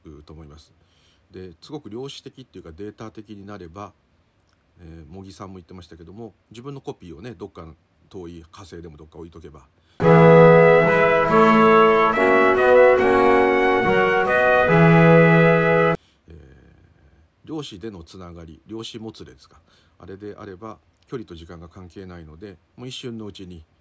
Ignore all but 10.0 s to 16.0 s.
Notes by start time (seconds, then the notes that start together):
10.00 E3 B3 G#4 E5
10.84 G#3 E4 B4
11.28 A3 A4 C#5
12.12 A#3 C#4 F#4 E5
12.55 B3 D#5
12.75 E5
12.99 A#3 C#4 F#5
13.84 F#3 F#4 A#4
14.26 B3 B4 D#5
14.67 E3 G#4 E5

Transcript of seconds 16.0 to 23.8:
えー、量子でのつながり量子もつれですかあれであれば距離と時間が関係ないのでもう一瞬のうちに、